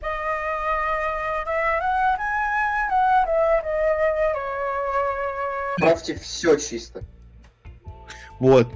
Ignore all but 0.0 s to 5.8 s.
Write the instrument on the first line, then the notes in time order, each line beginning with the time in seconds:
flute
0.02 D#5
1.45 E5
1.80 F#5
2.17 G#5
2.89 F#5
3.25 E5
3.62 D#5
4.34 C#5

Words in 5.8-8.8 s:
Исправьте все чисто. Вот.